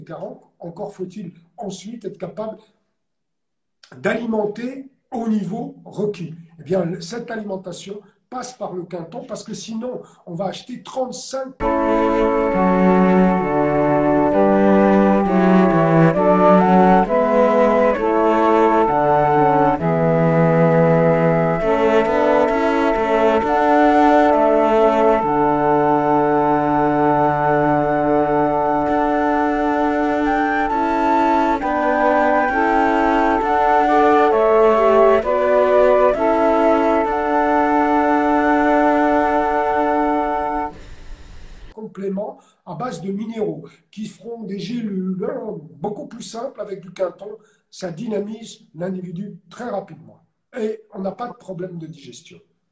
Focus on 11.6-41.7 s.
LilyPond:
<<
  \new Staff \with { instrumentName = "flute" } { \time 4/4 \tempo 4 = 66 a'2. b'4 | cis''4 d''8 fis''8 e''4 cis''4 | fis''4 e''2.~ | e''4 fis''4 e''4 fis''4~ |
fis''1~ | fis''8 g''8 a''4 g''2 | fis''4 e''4 d''4 e''4 | fis''1 | }
  \new Staff \with { instrumentName = "saxophone" } { \time 4/4 e'4 fis'2 g'4~ | g'4 a'4 b'4 a'4~ | a'4 gis'2 a'4~ | a'1~ |
a'1~ | a'2 b'4 a'4~ | a'8 d''8 cis''4 b'4 a'4~ | a'1 | }
  \new Staff \with { instrumentName = "horn" } { \time 4/4 cis'2 d'2 | e'4 d'8 cis'8 b4 e'4 | d'8 cis'8 b2 cis'8 d'8 | e'8 cis'8 d'4. cis'8 d'4~ |
d'1~ | d'4 e'4 d'4 e'4 | d'8 a'4 g'8 fis'4 e'4 | d'1 | }
  \new Staff \with { instrumentName = "cello" } { \time 4/4 a4 fis4 d4 g4 | fis8 e8 fis4 gis4 a4 | d4 e2 a8 b8 | cis'8 a8 d'4 a4 d4~ |
d2. d'4~ | d'4 cis'4 b4 cis'4 | d'4 a4 b4 cis'4 | d'1 | }
>>